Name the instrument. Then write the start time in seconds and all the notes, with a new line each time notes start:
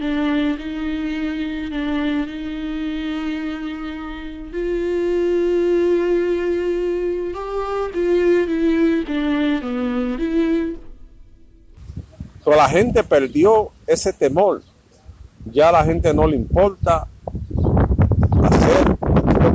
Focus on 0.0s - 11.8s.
viola
0.00 D4
0.58 D#4
1.71 D4
2.26 D#4
4.52 F4
7.34 G4
7.93 F4
8.47 E4
9.07 D4
9.61 B3
10.18 E4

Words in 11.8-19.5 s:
Pero la gente perdió ese temor. Ya la gente no le importa lo